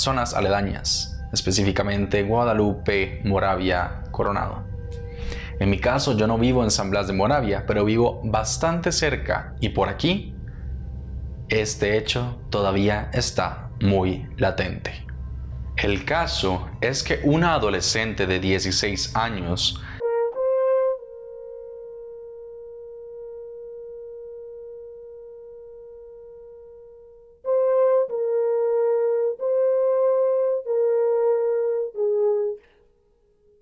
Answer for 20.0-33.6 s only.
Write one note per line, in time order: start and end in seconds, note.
20.00 20.32 A#4
20.35 20.98 C5
20.98 27.43 A#4
27.44 28.09 C5
28.09 29.38 A#4
29.39 30.65 C5
30.65 31.94 A#4
31.94 32.59 G#4